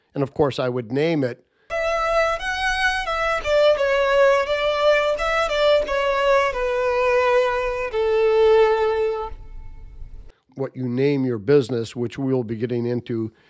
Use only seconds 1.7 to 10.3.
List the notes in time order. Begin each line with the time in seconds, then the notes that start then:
1.70 E5
2.39 F#5
3.05 E5
3.44 D5
3.77 C#5
4.46 D5
5.18 E5
5.48 D5
5.87 C#5
6.52 B4
7.91 A4